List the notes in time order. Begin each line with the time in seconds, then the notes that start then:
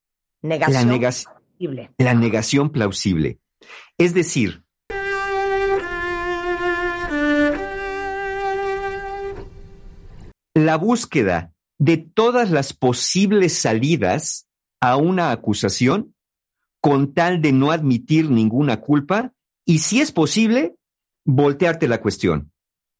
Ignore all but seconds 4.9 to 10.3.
4.90 G4
5.80 F4
7.09 D4
7.55 G4